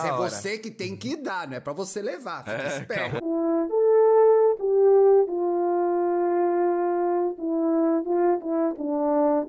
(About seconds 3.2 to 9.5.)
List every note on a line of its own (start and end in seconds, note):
3.20 3.69 E4
3.69 4.57 A4
4.59 5.27 G4
5.27 7.36 F4
7.38 8.05 E4
8.05 8.39 F4
8.40 8.75 E4
8.78 9.48 D4